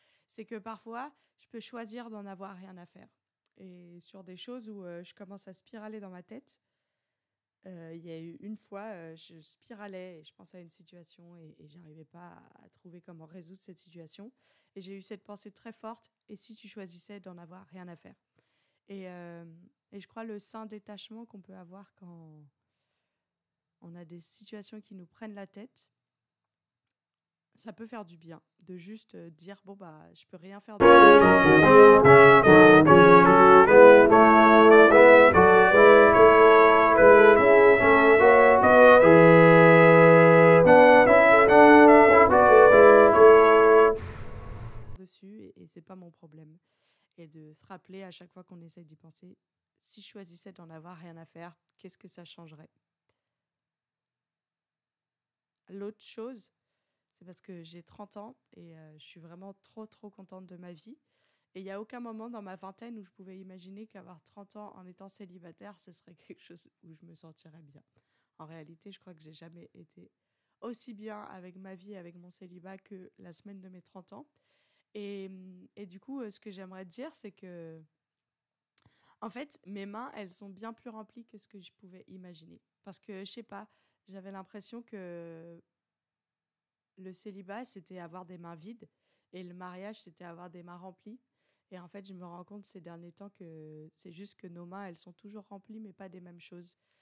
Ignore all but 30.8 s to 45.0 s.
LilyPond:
<<
  \new Staff \with { instrumentName = "trumpet" } { \time 4/4 \tempo 4 = 146 cis''4 dis''2 e''4 | dis''4 cis''4 a'4 b'4 | cis''4. d''8 e''4 d''4~ | d''4 cis''2 b'4 |
e''2. dis''4 | e''1 | fis''4 e''4 fis''4 e''4 | d''2 cis''2 | }
  \new Staff \with { instrumentName = "horn" } { \time 4/4 f'4 ais'8 fis'8 gis'2 | a'4 gis'4 fis'4 e'4~ | e'2. a'4 | b'4 a'2 b'8 a'8 |
gis'4 a'4 cis''4 b'4~ | b'1~ | b'4. a'2~ a'8 | b'2 a'2 | }
  \new Staff \with { instrumentName = "trombone" } { \time 4/4 cis'2 c'4 cis'4 | fis4 cis'2 b4 | a2 b4 fis'4 | e'1~ |
e'4 cis'4 fis'2 | gis'1 | d'4 e'4 d'4. e'8 | fis'4 e'2. | }
  \new Staff \with { instrumentName = "tuba" } { \time 4/4 ais8 gis8 fis8 dis8 gis4 cis4 | dis4 f4 fis4 gis4 | a2 gis4 fis4 | gis4 a2 gis4 |
cis'4 a4 ais4 b4 | e1 | b4 cis'4 d'4. cis'8 | b8 a8 gis4 a2 | }
>>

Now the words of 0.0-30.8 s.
c'est que parfois, je peux choisir d'en avoir rien à faire. Et sur des choses où euh, je commence à spiraler dans ma tête, il y a eu une fois, je spiralais et je pensais à une situation et, et j'arrivais pas à, trouver comment résoudre cette situation. Et j'ai eu cette pensée très forte, et si tu choisissais d'en avoir rien à faire? Et, et je crois le sain détachement qu'on peut avoir quand on a des situations qui nous prennent la tête, ça peut faire du bien de juste euh, dire bon bah je peux rien faire